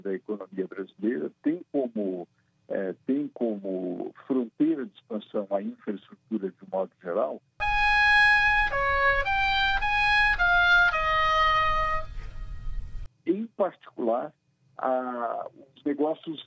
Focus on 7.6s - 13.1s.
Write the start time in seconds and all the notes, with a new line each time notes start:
7.60 G#5
8.71 C#5
9.25 G5
9.81 G#5
10.38 F5
10.92 D#5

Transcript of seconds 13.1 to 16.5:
em particular a, os negócios